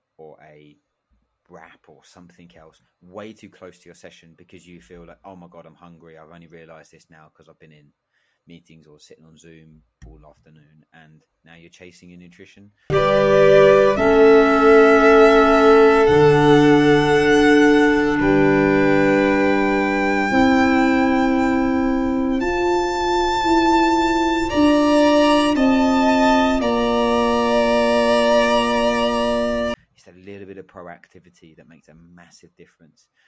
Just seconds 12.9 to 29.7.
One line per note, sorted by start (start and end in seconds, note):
12.90 13.97 G3
12.90 13.95 G4
12.90 13.97 B4
12.90 13.96 D5
13.96 16.08 A3
13.96 16.06 C#4
13.96 18.18 A4
13.96 16.06 E5
16.06 18.19 D3
16.06 20.29 D4
16.06 18.16 F#5
18.19 20.30 G3
18.19 20.29 B4
18.19 22.40 G5
20.29 22.40 C4
20.29 22.40 E4
20.29 24.49 C5
22.40 29.74 F4
22.40 23.43 F4
22.40 24.49 A5
23.43 24.48 E4
24.49 25.55 D4
24.49 25.55 D5
24.49 25.54 A#5
25.55 26.60 C4
25.55 26.60 D#5
25.55 26.60 A5
26.60 29.74 A#3
26.60 29.74 D5
26.60 29.74 A#5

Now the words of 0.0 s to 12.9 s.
or a wrap or something else, way too close to your session because you feel like, oh my god, I'm hungry. I've only realised this now because I've been in meetings or sitting on Zoom all afternoon, and now you're chasing your nutrition.